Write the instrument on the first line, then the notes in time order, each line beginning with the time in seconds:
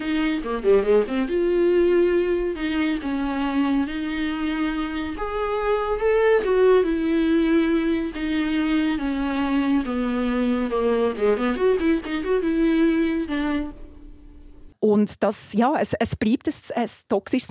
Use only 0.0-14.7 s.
viola
0.00 D#4
0.44 A#3
0.63 G3
0.83 G#3
1.07 C4
1.28 F4
2.55 D#4
3.01 C#4
3.87 D#4
5.17 G#4
6.00 A4
6.43 F#4
6.83 E4
8.14 D#4
8.98 C#4
9.85 B3
10.70 A#3
11.17 G#3
11.37 B3
11.55 F#4
11.79 E4
12.05 D#4
12.24 F#4
12.42 E4
13.27 D4